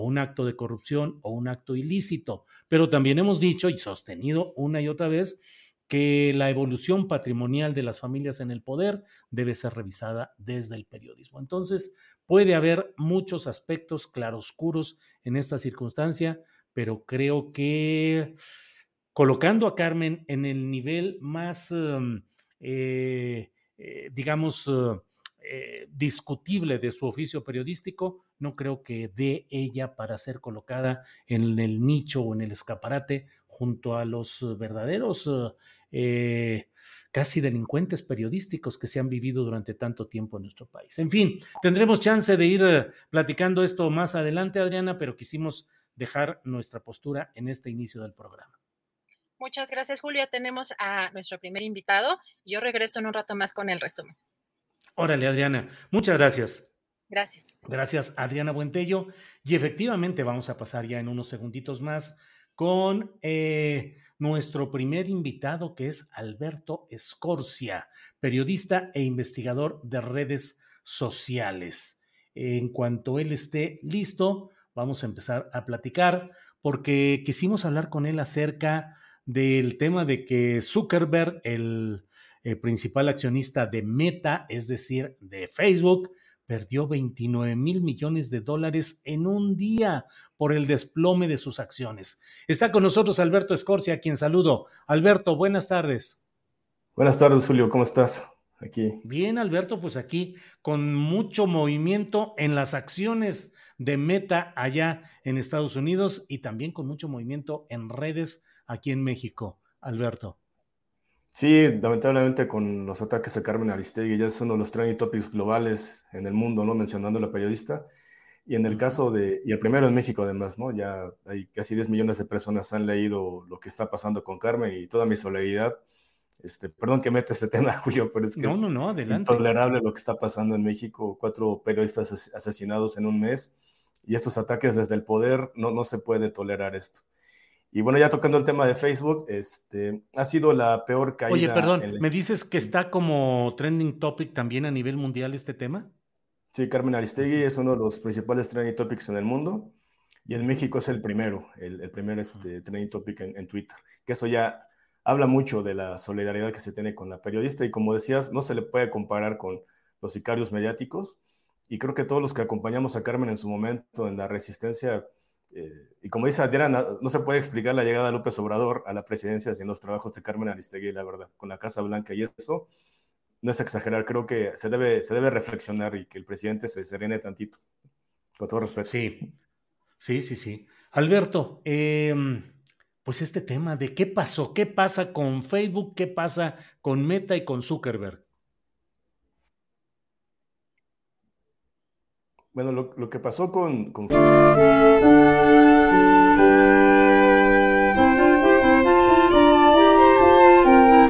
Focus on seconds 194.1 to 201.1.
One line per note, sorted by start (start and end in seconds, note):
194.10 194.54 D3
194.10 194.56 A3
194.10 194.57 F4
194.10 194.54 D5
194.54 195.00 A3
194.54 194.99 C#4
194.54 196.36 A4
194.54 194.99 E5
194.99 197.92 D4
194.99 195.90 D4
194.99 195.91 F#5
195.90 196.35 F#3
195.90 196.36 A5
196.36 197.95 G3
196.36 197.94 B4
196.36 198.84 G5
197.94 198.17 C4
197.94 198.15 E4
197.94 199.30 C5
198.15 198.40 D4
198.15 198.37 F4
198.41 198.62 E4
198.41 198.60 G4
198.60 198.84 C4
198.60 198.83 E4
198.83 199.73 F4
198.83 199.07 F4
198.83 199.29 A5
199.08 199.30 E4
199.30 199.71 D4
199.30 199.97 D5
199.30 199.52 A#5
199.52 199.75 A5
199.71 200.16 E4
199.71 200.41 G4
199.71 200.17 A#5
199.97 200.65 C5
200.17 200.64 F4
200.17 200.62 A5
200.41 200.86 F4
200.63 201.09 C4
200.63 201.10 A#4
200.63 201.08 G5
200.86 201.09 E4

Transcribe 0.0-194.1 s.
un acto de corrupción o un acto ilícito. Pero también hemos dicho y sostenido una y otra vez que la evolución patrimonial de las familias en el poder debe ser revisada desde el periodismo. Entonces, puede haber muchos aspectos claroscuros en esta circunstancia, pero creo que colocando a Carmen en el nivel más, em, eh, eh, digamos, eh, discutible de su oficio periodístico, no creo que dé ella para ser colocada en el nicho o en el escaparate junto a los verdaderos eh, casi delincuentes periodísticos que se han vivido durante tanto tiempo en nuestro país. En fin, tendremos chance de ir eh, platicando esto más adelante, Adriana, pero quisimos dejar nuestra postura en este inicio del programa. Muchas gracias, Julia. Tenemos a nuestro primer invitado. Yo regreso en un rato más con el resumen. Órale, Adriana. Muchas gracias. Gracias. Gracias, Adriana Buentello. Y efectivamente vamos a pasar ya en unos segunditos más con eh, nuestro primer invitado, que es Alberto Escorcia, periodista e investigador de redes sociales. En cuanto él esté listo, vamos a empezar a platicar, porque quisimos hablar con él acerca del tema de que Zuckerberg, el, eh, principal accionista de Meta, es decir, de Facebook, perdió 29 mil millones de dólares en un día por el desplome de sus acciones. Está con nosotros Alberto Escorcia, a quien saludo. Alberto, buenas tardes. Buenas tardes, Julio, ¿cómo estás? Aquí. Bien, Alberto, pues aquí con mucho movimiento en las acciones de Meta allá en Estados Unidos y también con mucho movimiento en redes aquí en México. Alberto. Sí, lamentablemente con los ataques a Carmen Aristegui ya es uno de los trending topics globales en el mundo, ¿no? Mencionando a la periodista. Y en el caso de, y el primero en México además, ¿no? Ya hay casi 10 millones de personas han leído lo que está pasando con Carmen y toda mi solidaridad Este, perdón que meta este tema, Julio, pero es que no, es no, no, adelante. intolerable lo que está pasando en México. Cuatro periodistas asesinados en un mes y estos ataques desde el poder, no, no se puede tolerar esto. Y bueno, ya tocando el tema de Facebook, este, ha sido la peor caída. Oye, perdón, ¿me dices que está como trending topic también a nivel mundial este tema? Sí, Carmen Aristegui es uno de los principales trending topics en el mundo y en México es el primero, el, primer este, trending topic en, Twitter, que eso ya habla mucho de la solidaridad que se tiene con la periodista y como decías, no se le puede comparar con los sicarios mediáticos y creo que todos los que acompañamos a Carmen en su momento en la resistencia, eh, y como dice Adriana, no se puede explicar la llegada de López Obrador a la presidencia sin los trabajos de Carmen Aristegui, la verdad, con la Casa Blanca y eso, no es exagerar, creo que se debe, se debe reflexionar y que el presidente se serene tantito, con todo respeto. Sí, sí, sí, sí. Alberto, em, pues este tema de qué pasó, qué pasa con Facebook, qué pasa con Meta y con Zuckerberg. Bueno, lo, que pasó con,